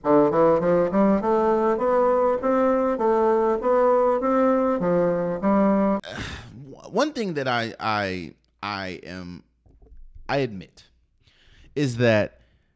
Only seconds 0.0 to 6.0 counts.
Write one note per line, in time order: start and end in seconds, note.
0.04 0.30 D3
0.30 0.60 E3
0.60 0.90 F3
0.91 1.21 G3
1.21 1.77 A3
1.77 2.37 B3
2.41 2.98 C4
2.98 3.58 A3
3.61 4.20 B3
4.20 4.79 C4
4.79 5.39 F3
5.41 6.00 G3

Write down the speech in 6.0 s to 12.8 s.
Uh, one thing that I I I am I admit is that